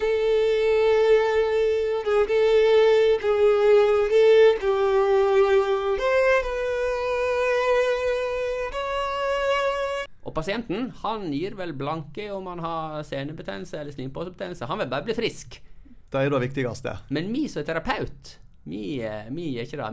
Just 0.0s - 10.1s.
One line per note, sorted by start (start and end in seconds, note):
0.00 2.04 A4
2.04 2.27 G#4
2.27 3.19 A4
3.21 4.10 G#4
4.10 4.56 A4
4.61 5.98 G4
5.98 6.42 C5
6.42 8.71 B4
8.72 10.06 C#5